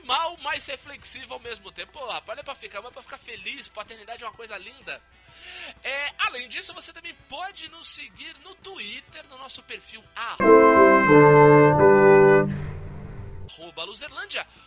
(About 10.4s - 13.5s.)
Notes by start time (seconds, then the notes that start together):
10.40 A3 C4 E4 C5
10.75 G3
11.05 D3 A4
11.12 D4
11.77 G3 G4 B4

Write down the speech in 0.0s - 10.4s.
mal, mas reflexivo ao mesmo tempo. Pô, rapaz, não é pra ficar mal, é pra ficar feliz. Paternidade é uma coisa linda. É, além disso, você também pode nos seguir no Twitter, no nosso perfil